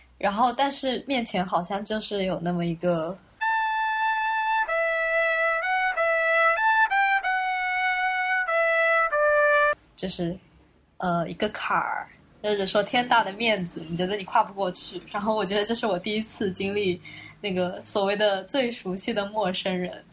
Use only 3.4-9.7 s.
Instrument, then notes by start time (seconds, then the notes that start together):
trumpet
3.40 A5
4.67 E5
5.62 F#5
5.96 E5
6.56 A5
6.90 G5
7.23 F#5
8.46 E5
9.11 D5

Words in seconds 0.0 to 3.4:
然后但是面前好像就是有那么一个